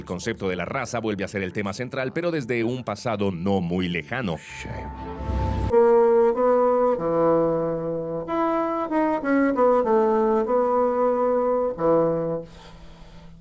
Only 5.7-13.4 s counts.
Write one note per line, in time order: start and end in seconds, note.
5.70 6.34 A#3
6.34 6.97 B3
6.97 8.25 E3
8.26 8.89 E4
8.89 9.21 D#4
9.22 9.54 C#4
9.54 9.83 B3
9.83 10.45 A3
10.45 11.73 B3
11.77 12.41 E3